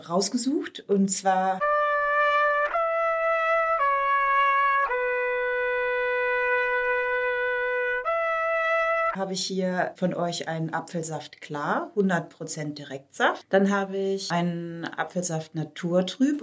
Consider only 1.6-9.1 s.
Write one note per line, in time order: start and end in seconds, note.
1.60 2.67 D5
2.72 3.78 E5
3.78 4.85 C#5
4.88 8.04 B4
8.04 9.11 E5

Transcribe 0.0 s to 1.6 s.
rausgesucht. Und zwar